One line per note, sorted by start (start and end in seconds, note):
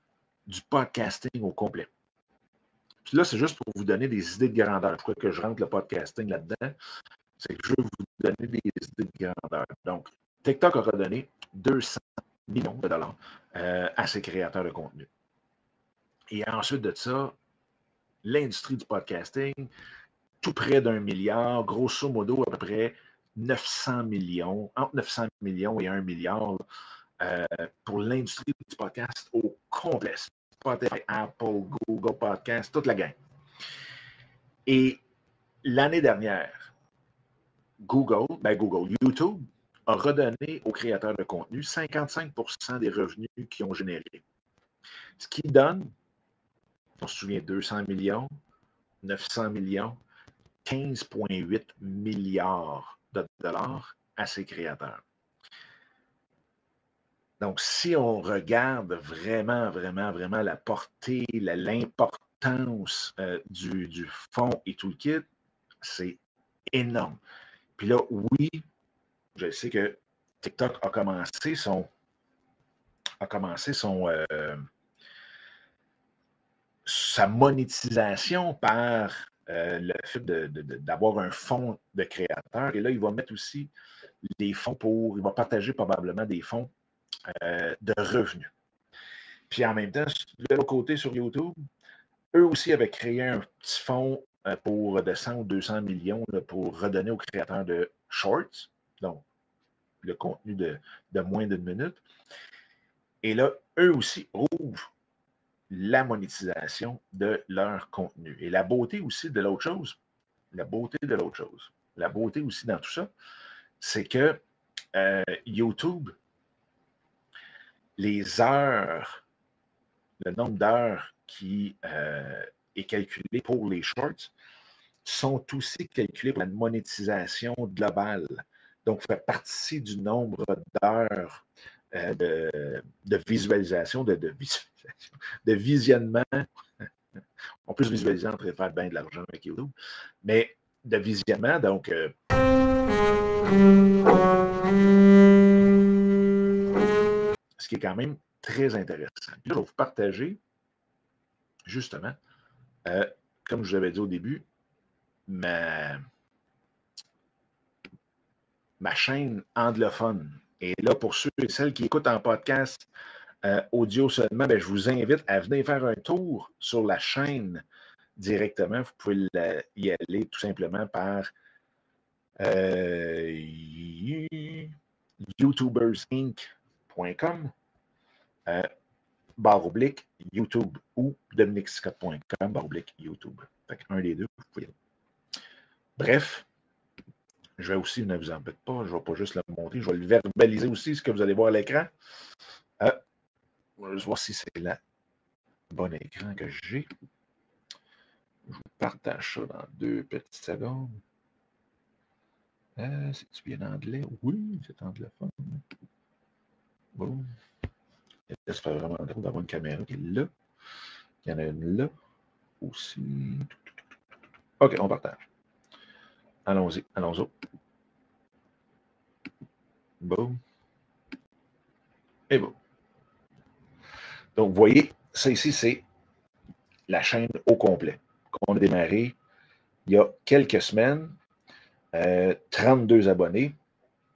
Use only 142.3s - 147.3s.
142.30 142.88 C4
142.88 143.47 G#3
143.48 144.07 G3
144.11 144.67 F#3
144.67 146.74 G3
146.78 147.35 G#3